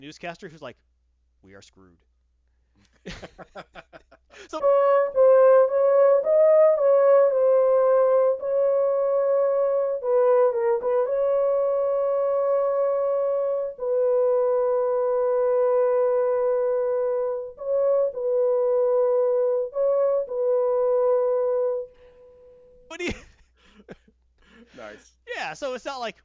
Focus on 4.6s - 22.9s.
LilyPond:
\new Staff \with { instrumentName = "horn" } { \time 4/4 \tempo 4 = 111 cis''4 c''4 cis''4 dis''4 | cis''4 c''2 cis''4~ | cis''2 b'4 ais'8 b'8 | cis''1~ |
cis''4 b'2.~ | b'1 | cis''4 b'2. | cis''4 b'2. | }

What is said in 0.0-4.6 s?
newscaster who's like, "We are screwed." so